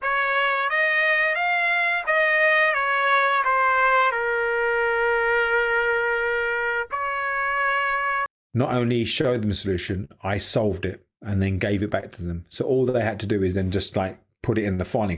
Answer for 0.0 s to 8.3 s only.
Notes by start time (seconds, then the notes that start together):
0.02 C#5
0.69 D#5
1.35 F5
2.06 D#5
2.74 C#5
3.44 C5
4.11 A#4
6.91 C#5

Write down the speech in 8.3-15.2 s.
not only showed them a solution, I solved it and then gave it back to them. So all they had to do is then just like put it in the filing